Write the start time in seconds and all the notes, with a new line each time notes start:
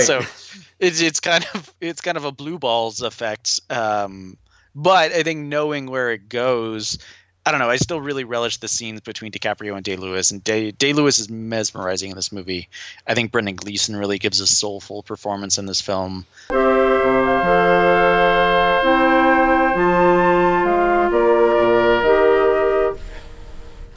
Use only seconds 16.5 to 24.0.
16.50 C4 G4 C5 E5
17.01 C3
17.24 F5
17.42 F3 A4
18.82 C4 E4 G5
19.73 F3 F4 A5
20.63 G#3 F5
21.10 A#3 A#4 D5
21.57 A#2
22.02 D#3 G4 D#5